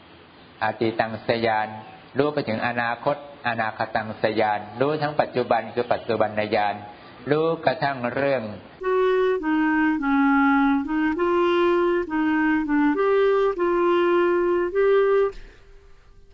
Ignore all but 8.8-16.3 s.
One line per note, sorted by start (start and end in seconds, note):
8.80 9.39 F#4
9.39 9.98 D#4
9.98 10.84 C#4
10.84 11.14 D#4
11.15 12.05 F4
12.06 12.65 D#4
12.65 12.94 D4
12.95 13.54 G4
13.56 14.71 F4
14.71 15.31 G4